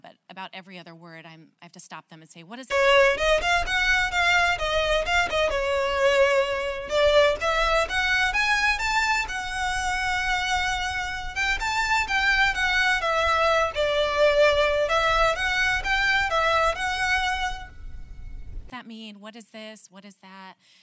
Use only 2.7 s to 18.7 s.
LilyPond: \new Staff \with { instrumentName = "violin" } { \time 4/4 \tempo 4 = 128 cis''4 dis''8 f''8 fis''4 f''4 | dis''4 f''8 dis''8 cis''2~ | cis''4 d''4 e''4 fis''4 | gis''4 a''4 fis''2~ |
fis''2~ fis''8 g''8 a''4 | g''4 fis''4 e''4. d''8~ | d''2 e''4 fis''4 | g''4 e''4 fis''2 | }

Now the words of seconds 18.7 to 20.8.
that mean? What is this? What is that?"